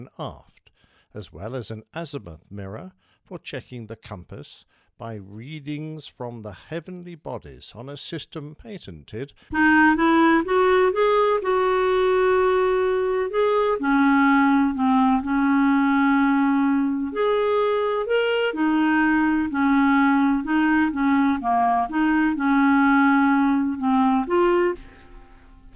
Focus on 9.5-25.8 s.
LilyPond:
\new Staff \with { instrumentName = "clarinet" } { \time 4/4 \tempo 4 = 126 dis'4 e'4 fis'4 gis'4 | fis'1 | gis'4 cis'2 c'4 | cis'1 |
gis'2 ais'4 dis'4~ | dis'4 cis'2 dis'4 | cis'4 ais4 dis'4 cis'4~ | cis'2 c'4 f'4 | }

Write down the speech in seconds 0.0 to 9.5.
and aft, as well as an azimuth mirror for checking the compass by readings from the heavenly bodies on a system patented